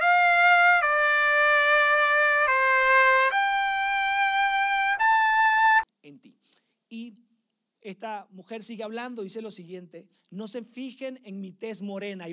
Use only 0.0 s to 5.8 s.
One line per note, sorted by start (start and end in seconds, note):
0.00 0.81 F5
0.81 2.47 D5
2.47 3.30 C5
3.31 4.97 G5
4.99 5.82 A5